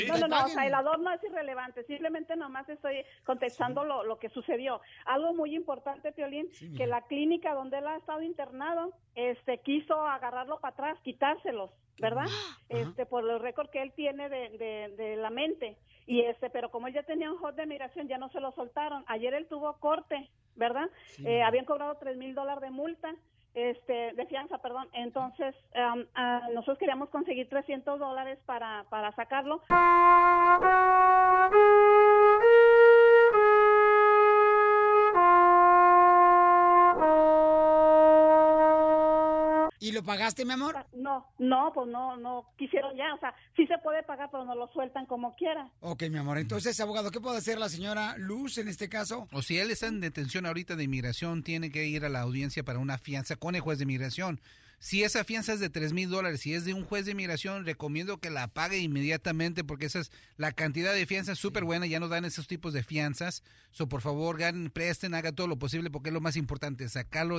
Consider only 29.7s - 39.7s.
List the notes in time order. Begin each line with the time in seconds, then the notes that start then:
29.70 F4
30.62 F#4
31.51 G#4
32.40 A#4
33.32 G#4
35.13 F4
36.98 D#4